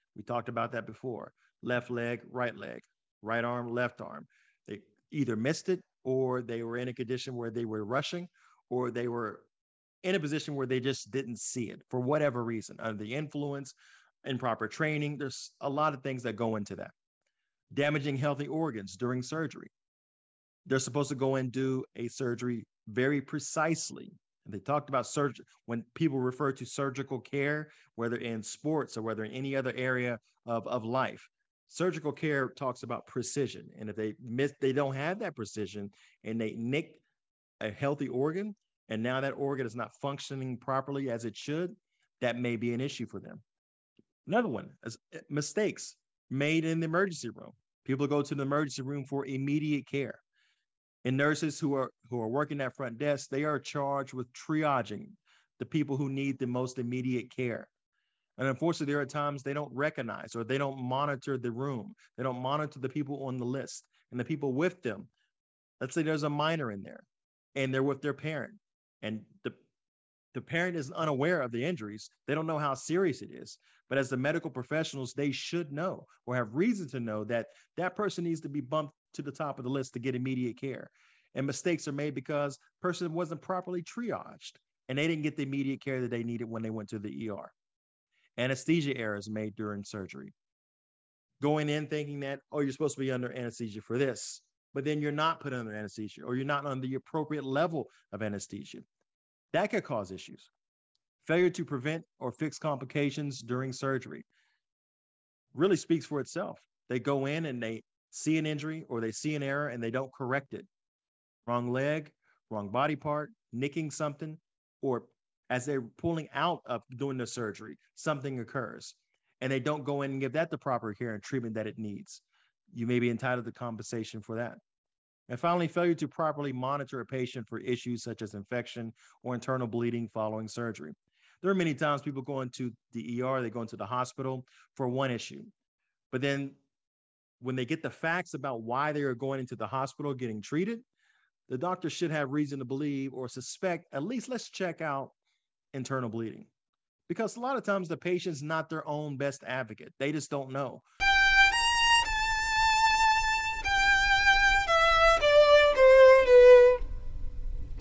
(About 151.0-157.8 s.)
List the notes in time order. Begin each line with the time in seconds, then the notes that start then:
151.00 G5
151.51 A#5
152.04 A5
153.64 G5
154.67 E5
155.21 D5
155.75 C5
156.25 B4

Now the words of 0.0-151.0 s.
We talked about that before. Left leg, right leg, right arm, left arm. They either missed it or they were in a condition where they were rushing or they were in a position where they just didn't see it for whatever reason, under the influence, improper training. There's a lot of things that go into that. Damaging healthy organs during surgery. They're supposed to go and do a surgery very precisely. And they talked about surgery when people refer to surgical care, whether in sports or whether in any other area of, of life. Surgical care talks about precision. And if they miss, they don't have that precision and they nick a healthy organ, and now that organ is not functioning properly as it should, that may be an issue for them. Another one is eh, mistakes made in the emergency room. People go to the emergency room for immediate care. And nurses who are who are working that front desk, they are charged with triaging the people who need the most immediate care. And unfortunately, there are times they don't recognize or they don't monitor the room. They don't monitor the people on the list and the people with them. Let's say there's a minor in there and they're with their parent and the the parent is unaware of the injuries. They don't know how serious it is. But as the medical professionals, they should know or have reason to know that that person needs to be bumped to the top of the list to get immediate care. And mistakes are made because person wasn't properly triaged and they didn't get the immediate care that they needed when they went to the ER. Anesthesia errors made during surgery. Going in thinking that, oh, you're supposed to be under anesthesia for this, but then you're not put under anesthesia or you're not on the appropriate level of anesthesia. That could cause issues. Failure to prevent or fix complications during surgery really speaks for itself. They go in and they see an injury or they see an error and they don't correct it. Wrong leg, wrong body part, nicking something, or as they're pulling out of doing the surgery, something occurs and they don't go in and give that the proper care and treatment that it needs. You may be entitled to compensation for that. And finally, failure to properly monitor a patient for issues such as infection or internal bleeding following surgery. There are many times people go into the ER, they go into the hospital for one issue. But then when they get the facts about why they are going into the hospital getting treated, the doctor should have reason to believe or suspect at least let's check out internal bleeding. Because a lot of times the patient's not their own best advocate. They just don't know